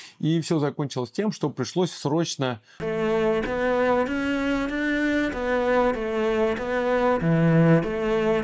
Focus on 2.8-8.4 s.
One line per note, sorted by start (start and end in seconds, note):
2.80 3.42 A3
3.46 4.06 B3
4.06 4.69 C#4
4.69 5.31 D4
5.33 5.94 B3
5.94 6.56 A3
6.58 7.20 B3
7.20 7.83 E3
7.83 8.43 A3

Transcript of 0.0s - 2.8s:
И все закончилось тем, что пришлось срочно